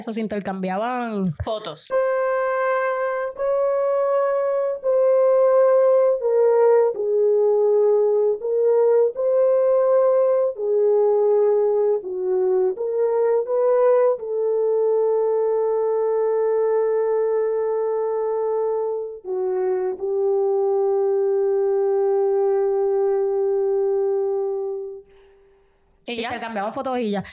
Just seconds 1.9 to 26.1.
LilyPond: \new Staff \with { instrumentName = "horn" } { \time 4/4 \tempo 4 = 83 c''2 cis''2 | c''2 ais'4 gis'4~ | gis'4 ais'4 c''2 | gis'2 fis'4 ais'4 |
b'4 a'2.~ | a'1 | fis'4 g'2.~ | g'1 | }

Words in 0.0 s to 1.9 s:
eso, se intercambiaban, Fotos.